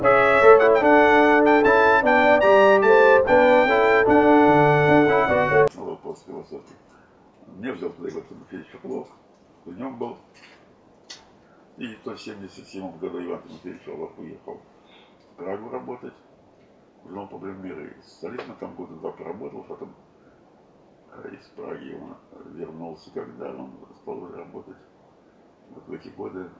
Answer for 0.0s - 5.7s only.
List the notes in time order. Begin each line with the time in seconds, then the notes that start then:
0.00 C#4 G#4 C#5 E5
0.41 A3 A4
0.59 E4 F#5
0.73 A4 G5
0.80 D4 F#5
1.45 G5
1.64 C#4 E4 A5
2.01 B3 D4 D5 G5
2.40 G3 G4 A#5
2.81 A3 C5 A5
3.26 B3 D4 B4 G5
3.65 C#4 E4 A4
4.05 D4 F#5
4.46 D3
4.88 D4
5.07 C#4 E4
5.27 B3 F#4 D5
5.48 A3 C#5